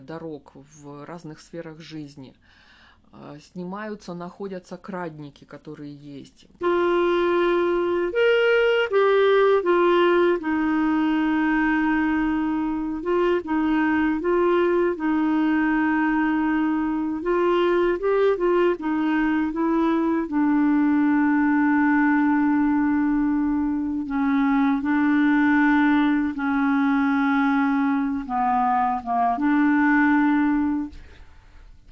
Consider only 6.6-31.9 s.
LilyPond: \new Staff \with { instrumentName = "clarinet" } { \time 4/4 \tempo 4 = 79 f'2 ais'4 g'4 | f'4 dis'2.~ | dis'8 f'8 dis'4 f'4 dis'4~ | dis'2 f'4 g'8 f'8 |
dis'4 e'4 d'2~ | d'2. cis'4 | d'2 cis'2~ | cis'8 b4 ais8 d'2 | }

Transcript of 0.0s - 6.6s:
дорог в разных сферах жизни– а, снимаются, находятся крадники, которые есть.